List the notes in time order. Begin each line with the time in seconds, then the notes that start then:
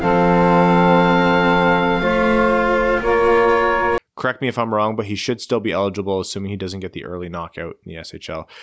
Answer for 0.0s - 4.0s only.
0.00 F3 C4 A4 F5
2.00 A3 F4 C5
3.00 A#3 A#4 C#5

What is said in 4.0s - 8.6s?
Correct me if I'm wrong, but he should still be eligible, assuming he doesn't get the early knockout in the SHL.